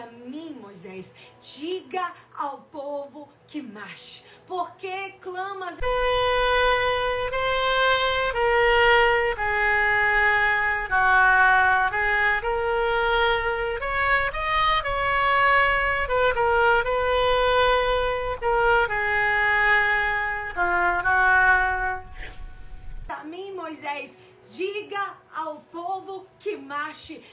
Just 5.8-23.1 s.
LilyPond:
\new Staff \with { instrumentName = "oboe" } { \time 4/4 \tempo 4 = 118 b'2. c''4~ | c''4 ais'2 gis'4~ | gis'2 fis'2 | gis'4 ais'2~ ais'8. cis''16~ |
cis''8. dis''4 cis''2~ cis''16~ | cis''16 b'8 ais'4 b'2~ b'16~ | b'8. ais'4 gis'2~ gis'16~ | gis'4 f'4 fis'2 | }